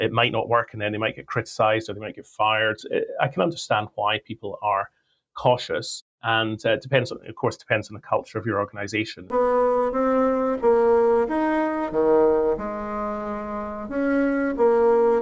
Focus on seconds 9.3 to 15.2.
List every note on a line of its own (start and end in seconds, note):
9.30 9.91 B3
9.91 10.57 C4
10.61 11.27 A#3
11.28 11.91 D#4
11.91 12.57 D#3
12.57 13.89 G#3
13.89 14.54 C#4
14.57 15.22 A#3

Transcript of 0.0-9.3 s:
it might not work and then they might get criticized or they might get fired. I can understand why people are cautious and uh, depends on, of course, depends on the culture of your organization.